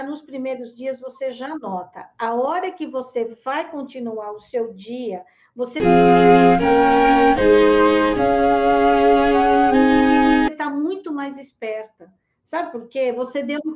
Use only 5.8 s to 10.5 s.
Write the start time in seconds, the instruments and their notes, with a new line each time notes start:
5.80 tuba F3, viola C4, violin G#4, flute F5
6.58 tuba A#3, viola C#4, violin A#4, flute G5
7.36 tuba G#3, viola D#4, violin G#4, flute C5
8.16 tuba C#4, viola C#4, flute F5
9.32 flute F#5
9.70 tuba C4, viola D#4, flute G#5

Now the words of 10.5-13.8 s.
está muito mais esperta. Sabe por quê? Você deu um